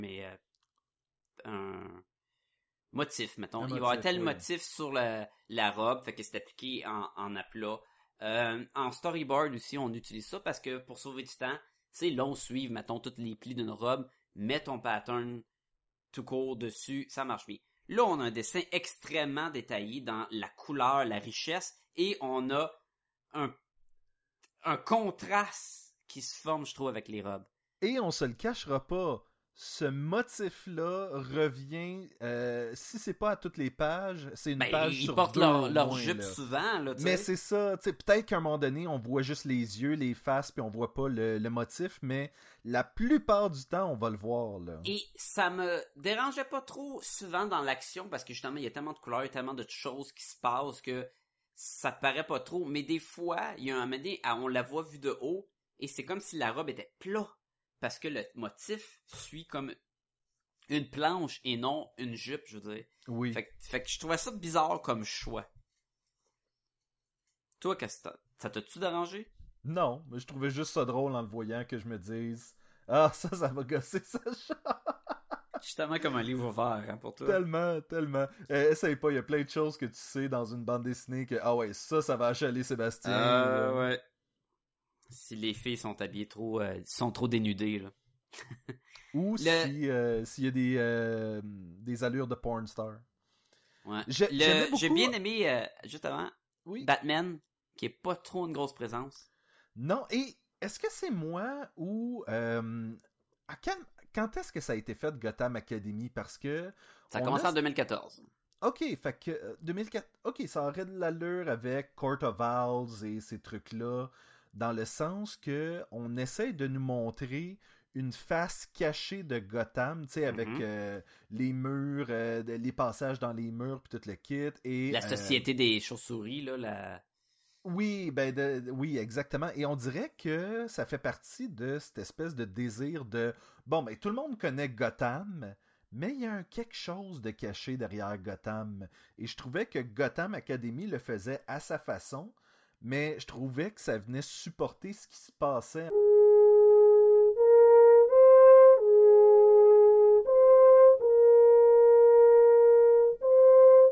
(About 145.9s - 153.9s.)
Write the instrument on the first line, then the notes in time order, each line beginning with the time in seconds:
horn
145.90 G#4
147.36 A#4
148.08 C5
148.77 G#4
150.25 C5
151.00 A#4
153.21 C5